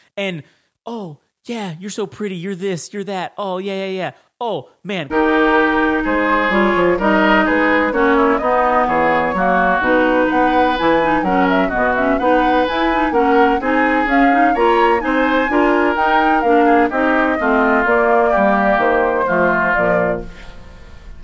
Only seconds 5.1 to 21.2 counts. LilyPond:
<<
  \new Staff \with { instrumentName = "flute" } { \time 4/4 \tempo 4 = 127 ais'2 c''4 cis''4 | dis''4 b'4 cis''4 dis''4 | cis''2 b'4 fis''4 | gis''4 fis''8 e''8 dis''8 e''8 fis''4 |
gis''4 fis''4 gis''4 f''4 | ais''4 gis''2 g''4 | f''4 dis''2 d''4~ | d''4 c''2 d''4 | }
  \new Staff \with { instrumentName = "oboe" } { \time 4/4 g'2 gis'2 | ais'4 gis'4 fis'8 e'8 dis'4 | gis'4 fis'2 b'4~ | b'4 ais'4 fis'4 b'4~ |
b'4 ais'4 gis'2 | cis''4 c''4 ais'2~ | ais'8 gis'8 g'4 f'2 | g'2 f'2 | }
  \new Staff \with { instrumentName = "clarinet" } { \time 4/4 dis'2. f'4 | dis'2 cis'4 b4~ | b4 ais4 dis'2 | e'8 dis'8 cis'4 b8 cis'8 dis'4 |
e'8 dis'8 cis'4 dis'4 cis'8 dis'8 | f'4 dis'4 f'4 dis'4 | d'4 dis'4 c'4 ais4~ | ais2 a4 f4 | }
  \new Staff \with { instrumentName = "bassoon" } { \time 4/4 dis2 gis4 g8 f8 | g4 gis4 ais4 b4 | e4 fis4 b,4 b4 | e4 fis4 b,4 b4 |
e'4 ais4 c'4 cis'4 | ais4 c'4 d'4 dis'4 | ais4 c'4 a4 ais4 | g4 dis4 f4 ais,4 | }
>>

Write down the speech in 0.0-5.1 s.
and oh yeah, you're so pretty, you're this, you're that, oh yeah yeah yeah, oh man,